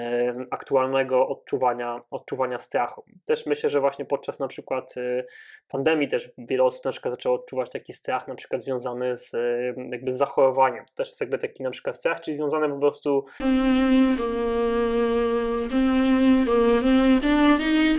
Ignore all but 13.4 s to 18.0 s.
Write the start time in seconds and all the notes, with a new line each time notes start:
13.40 C4
14.17 A#3
15.70 C4
16.46 A#3
16.81 C4
17.22 D4
17.59 D#4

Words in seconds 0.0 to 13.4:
aktualnego odczuwania, odczuwania strachu. Też myślę, że właśnie podczas na przykład y, pandemii też wiele osób na przykład zaczęło odczuwać taki strach na przykład związany z jakby z zachorowaniem. Też jest jakby taki na przykład strach, czyli związany po prostu